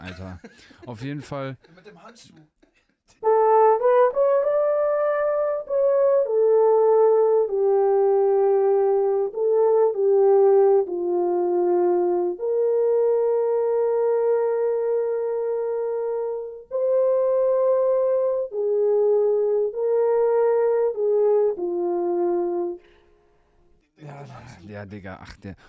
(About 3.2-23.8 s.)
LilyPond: \new Staff \with { instrumentName = "horn" } { \time 4/4 \tempo 4 = 98 a'4 b'8 cis''8 d''2 | cis''4 a'2 g'4~ | g'2 a'4 g'4~ | g'8 f'2~ f'8 ais'4~ |
ais'1~ | ais'2 c''2~ | c''4 gis'2 ais'4~ | ais'4 gis'4 f'2 | }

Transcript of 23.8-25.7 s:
Ja, Digga, ach, der.